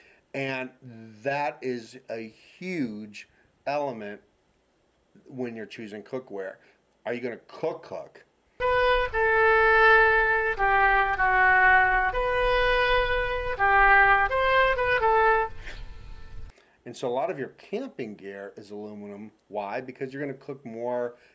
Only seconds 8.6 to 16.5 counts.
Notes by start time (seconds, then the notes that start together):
8.60 B4
9.12 A4
10.57 G4
11.17 F#4
12.12 B4
13.57 G4
14.29 C5
14.76 B4
15.00 A4